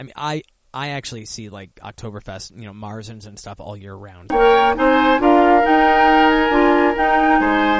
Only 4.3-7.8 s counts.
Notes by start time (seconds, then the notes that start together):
4.30 A#3 C#5 G5
4.36 A#4
4.74 C4 D#4 C5 G#5
5.18 D4 F4 A#4 F5
5.62 D#4 G5
6.28 G#5
6.50 D4 F4
6.95 D#4 G5
7.39 G#3 C5 G#5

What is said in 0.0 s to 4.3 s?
I mean, I I actually see like Oktoberfest, you know, Marzens and stuff all year round.